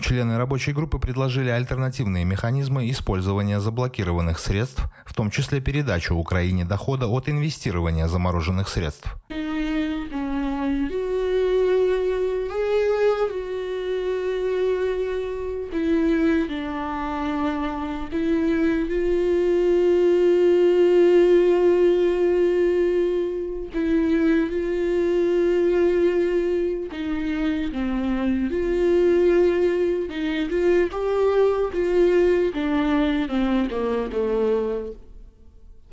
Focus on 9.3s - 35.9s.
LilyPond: \new Staff \with { instrumentName = "viola" } { \time 4/4 \tempo 4 = 75 dis'4 cis'4 fis'2 | gis'4 fis'2. | e'4 d'2 e'4 | f'1~ |
f'2 e'4 f'4~ | f'2 dis'4 c'4 | f'2 dis'8 f'8 g'4 | f'4 d'4 c'8 ais8 a4 | }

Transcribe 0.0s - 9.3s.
Члены рабочей группы предложили альтернативные механизмы использования заблокированных средств, в том числе передачу Украине дохода от инвестирования замороженных средств.